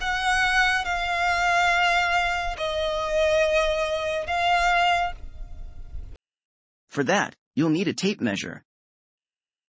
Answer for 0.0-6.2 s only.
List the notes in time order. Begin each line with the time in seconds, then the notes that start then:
0.00 F#5
0.85 F5
2.57 D#5
4.26 F5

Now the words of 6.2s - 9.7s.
For that, you'll need a tape measure.